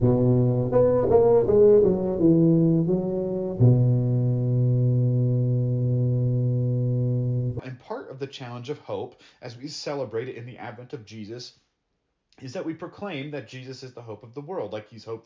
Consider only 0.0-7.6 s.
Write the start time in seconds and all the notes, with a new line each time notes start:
0.00 B2
0.71 B3
1.09 A#3
1.46 G#3
1.83 F#3
2.19 E3
2.87 F#3
3.59 B2